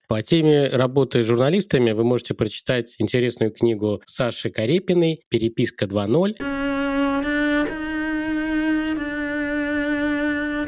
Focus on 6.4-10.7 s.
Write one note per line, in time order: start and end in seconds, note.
6.40 7.23 C#4
7.23 7.66 D4
7.69 8.96 D#4
8.96 10.67 D4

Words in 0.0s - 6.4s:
По теме работы с журналистами вы можете прочитать интересную книгу Саши Карепиной «Переписка 2.0.